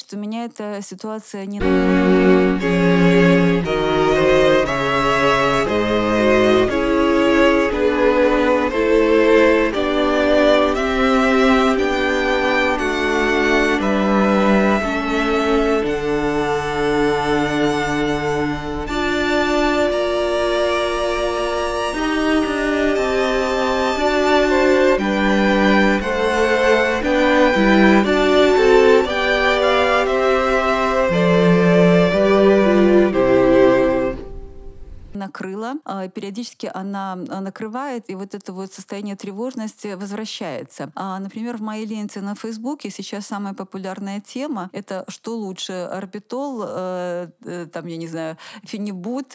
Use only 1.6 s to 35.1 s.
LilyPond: <<
  \new Staff \with { instrumentName = "violin" } { \time 4/4 \tempo 4 = 59 fis'4 cis''4 dis''4 e''4 | dis''4 cis''4 b'4 c''4 | d''4 e''4 g''4 fis''4 | e''2 fis''2~ |
fis''4 a''4 ais''2~ | ais''4 a''2 g''4 | fis''4 g''4 a''4 g''8 f''8 | e''4 d''2 c''4 | }
  \new Staff \with { instrumentName = "violin" } { \time 4/4 cis'4 gis'4 ais'8 c''8 cis''4 | c''4 gis'2 a'4 | g'2. fis'4 | b'4 a'2.~ |
a'4 d''2. | dis''2 d''8 c''8 b'4 | c''4 b'4 d''8 a'8 d''4 | c''2 b'4 g'4 | }
  \new Staff \with { instrumentName = "viola" } { \time 4/4 ais4 cis'4 fis'4 gis'4~ | gis'8 fis'8 e'4 d'4 e'4 | d'4 c'4 d'2~ | d'4 cis'4 d'2~ |
d'4 f'2. | g'2 fis'4 d'4 | a'4 d'8 e'8 fis'4 g'4~ | g'4 a'4 g'8 f'8 e'4 | }
  \new Staff \with { instrumentName = "cello" } { \time 4/4 fis4 f4 dis4 cis4 | gis,4 cis'4 b4 a4 | b4 c'4 b4 a4 | g4 a4 d2~ |
d4 d'4 ais2 | dis'8 d'8 c'4 d'4 g4 | a4 b8 g8 d'8 c'8 b4 | c'4 f4 g4 c4 | }
>>